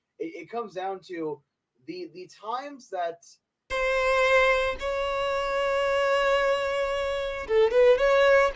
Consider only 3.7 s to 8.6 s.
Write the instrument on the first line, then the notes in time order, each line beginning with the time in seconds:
violin
3.70 C5
4.79 C#5
7.47 A4
7.71 B4
7.98 C#5